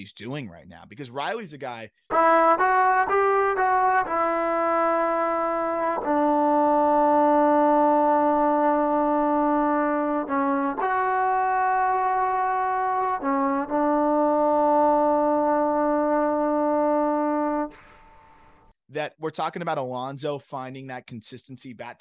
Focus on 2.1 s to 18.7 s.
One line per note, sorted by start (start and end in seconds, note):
2.11 2.58 E4
2.58 3.07 F#4
3.09 3.56 G4
3.56 4.05 F#4
4.06 6.01 E4
6.04 10.27 D4
10.27 10.76 C#4
10.81 13.21 F#4
13.21 13.68 C#4
13.68 17.71 D4